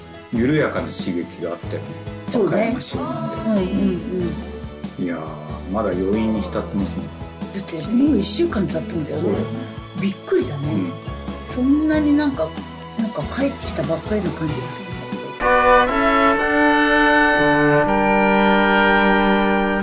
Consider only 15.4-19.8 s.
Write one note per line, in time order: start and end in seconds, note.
15.40 15.88 B3
15.40 15.88 F#4
15.40 15.89 B4
15.40 15.85 D5
15.85 16.36 C#4
15.85 16.37 E4
15.85 17.86 A4
15.85 16.35 E5
16.36 17.34 D4
16.36 19.82 D4
16.36 17.86 F#5
17.38 17.85 D3
17.85 19.82 G3
17.85 19.82 A#4
17.85 19.82 G5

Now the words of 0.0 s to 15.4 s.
緩やかな刺激があったよね。そうね。なんうんうんうん。でいやーまだ余韻に浸ってますもん。だってもう1週間経ったんだよね。ね。びっくりだね、うん。そんなになんかなんか帰ってきたばっかりの感じがするんだけど。